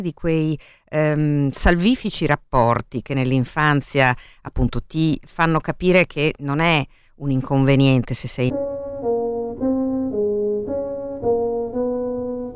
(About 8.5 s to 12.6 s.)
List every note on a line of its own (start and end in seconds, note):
8.50 9.02 C#4
9.02 9.56 A#3
9.60 10.11 C4
10.11 10.65 G#3
10.67 11.21 C#4
11.22 11.73 A#3
11.73 12.54 B3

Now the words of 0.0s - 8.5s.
di quei ehm, salvifici rapporti che nell'infanzia appunto ti fanno capire che non è un inconveniente se sei